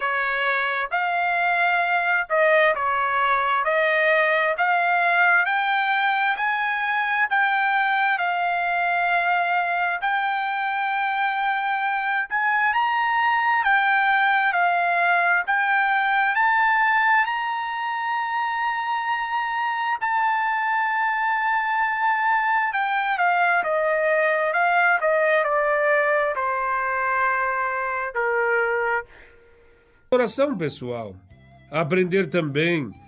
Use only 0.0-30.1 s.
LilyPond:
\new Staff \with { instrumentName = "trumpet" } { \time 4/4 \tempo 4 = 66 cis''4 f''4. dis''8 cis''4 | dis''4 f''4 g''4 gis''4 | g''4 f''2 g''4~ | g''4. gis''8 ais''4 g''4 |
f''4 g''4 a''4 ais''4~ | ais''2 a''2~ | a''4 g''8 f''8 dis''4 f''8 dis''8 | d''4 c''2 ais'4 | }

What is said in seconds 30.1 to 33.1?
oração pessoal, aprender também